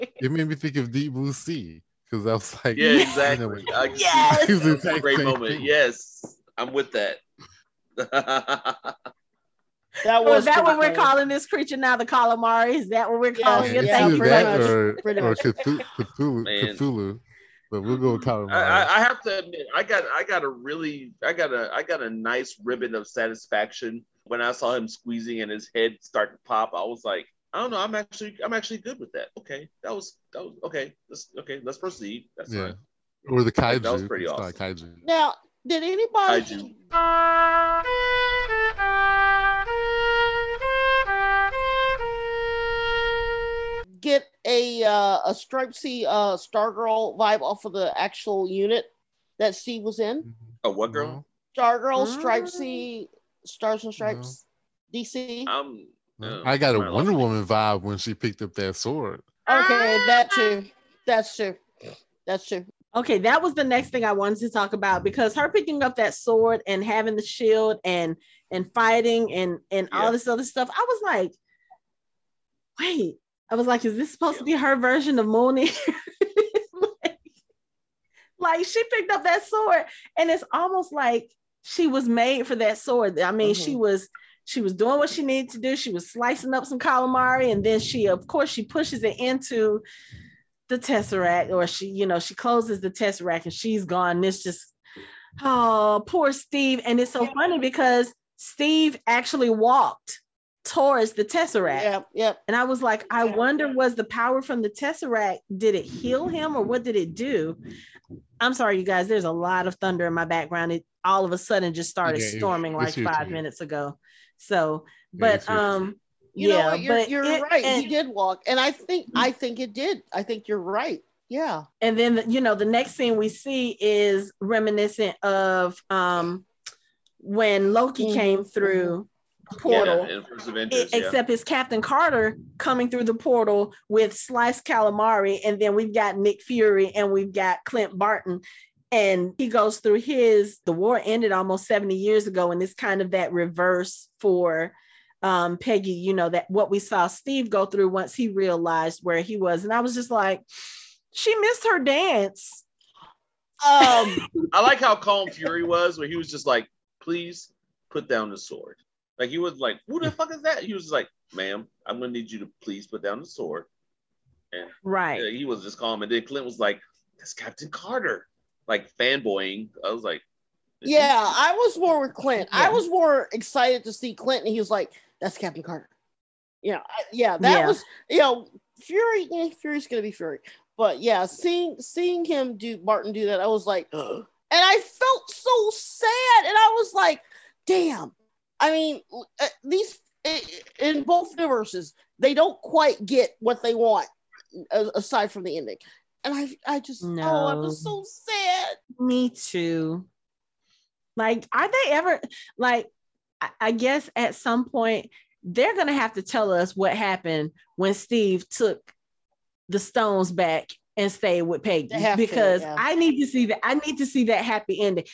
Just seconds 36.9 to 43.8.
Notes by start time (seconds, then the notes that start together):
36.92 E4
37.84 B4
38.48 A4
38.77 G4
39.65 A#4
40.60 C5
41.05 G4
41.51 C5
41.99 A#4